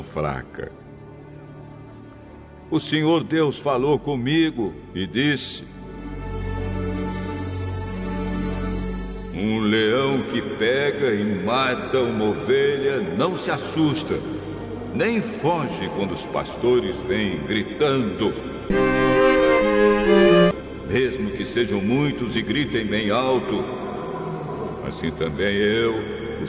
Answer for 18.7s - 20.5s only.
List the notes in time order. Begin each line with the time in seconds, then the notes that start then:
18.70 C3 D#4 G4 C5
19.17 C4
19.39 A#3
19.60 G#3 G#4
20.04 G3 F4 D5
20.29 F3